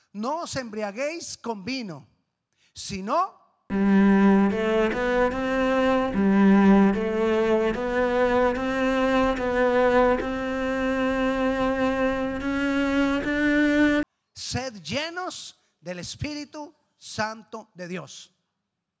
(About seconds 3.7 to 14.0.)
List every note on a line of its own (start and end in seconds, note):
3.70 4.51 G3
4.51 4.91 A3
4.92 5.31 B3
5.31 6.12 C4
6.14 6.94 G3
6.94 7.74 A3
7.74 8.55 B3
8.55 9.36 C4
9.37 10.18 B3
10.20 12.41 C4
12.41 13.22 C#4
13.23 14.03 D4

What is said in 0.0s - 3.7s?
No os embriaguéis con vino, sino